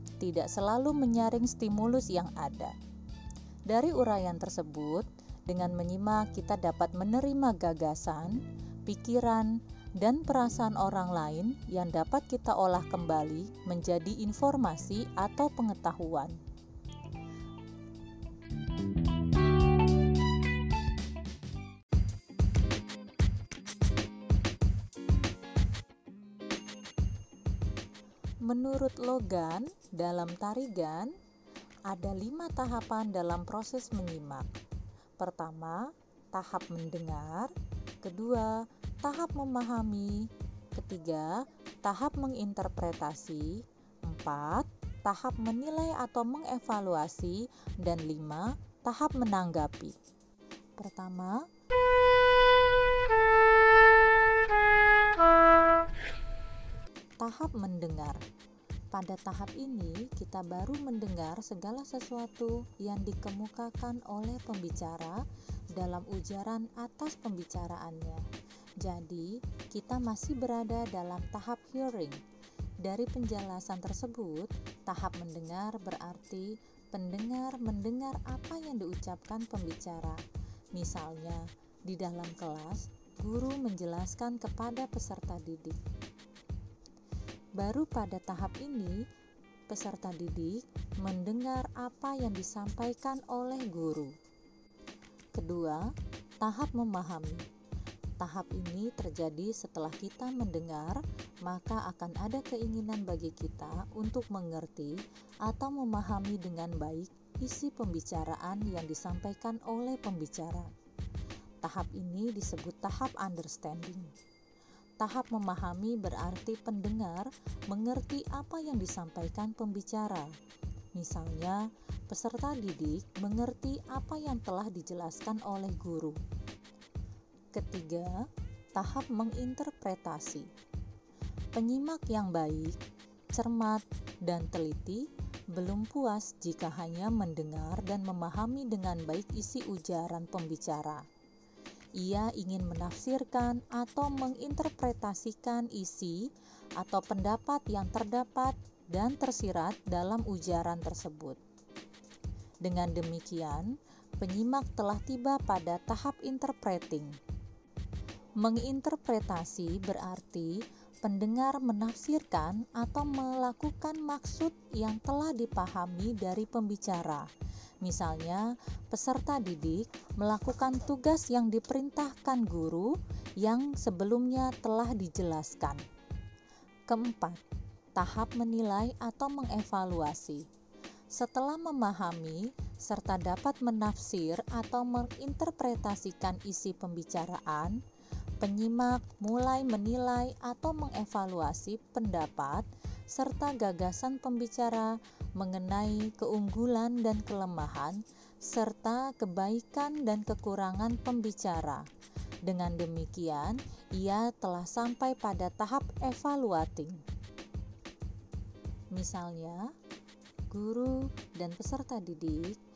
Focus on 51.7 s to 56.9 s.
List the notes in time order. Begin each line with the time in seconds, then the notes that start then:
51.70 B4
53.08 A4
54.48 G#4
55.17 E4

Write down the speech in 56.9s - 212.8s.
tahap mendengar. Pada tahap ini, kita baru mendengar segala sesuatu yang dikemukakan oleh pembicara dalam ujaran atas pembicaraannya. Jadi, kita masih berada dalam tahap hearing dari penjelasan tersebut, tahap mendengar berarti pendengar mendengar apa yang diucapkan pembicara. Misalnya, di dalam kelas, guru menjelaskan kepada peserta didik. Baru pada tahap ini, peserta didik mendengar apa yang disampaikan oleh guru. Kedua, tahap memahami Tahap ini terjadi setelah kita mendengar, maka akan ada keinginan bagi kita untuk mengerti atau memahami dengan baik isi pembicaraan yang disampaikan oleh pembicara. Tahap ini disebut tahap understanding. Tahap memahami berarti pendengar mengerti apa yang disampaikan pembicara. Misalnya, peserta didik mengerti apa yang telah dijelaskan oleh guru. Ketiga, tahap menginterpretasi. Penyimak yang baik, cermat, dan teliti belum puas jika hanya mendengar dan memahami dengan baik isi ujaran pembicara. Ia ingin menafsirkan atau menginterpretasikan isi atau pendapat yang terdapat dan tersirat dalam ujaran tersebut. Dengan demikian, penyimak telah tiba pada tahap interpreting. Menginterpretasi berarti pendengar menafsirkan atau melakukan maksud yang telah dipahami dari pembicara. Misalnya, peserta didik melakukan tugas yang diperintahkan guru yang sebelumnya telah dijelaskan. Keempat, tahap menilai atau mengevaluasi. Setelah memahami serta dapat menafsir atau menginterpretasikan isi pembicaraan, penyimak mulai menilai atau mengevaluasi pendapat serta gagasan pembicara mengenai keunggulan dan kelemahan serta kebaikan dan kekurangan pembicara. Dengan demikian, ia telah sampai pada tahap evaluating. Misalnya, guru dan peserta didik